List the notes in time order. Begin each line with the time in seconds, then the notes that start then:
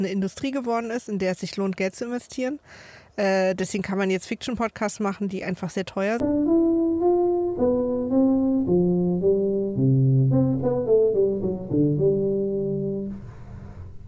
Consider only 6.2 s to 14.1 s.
6.20 D4
6.46 E4
7.00 F4
7.58 B3
8.10 C4
8.66 F3
9.21 G3
9.76 C3
10.31 C4
10.62 B3
10.86 A3
11.14 G3
11.42 F#3
11.70 D3
11.97 G3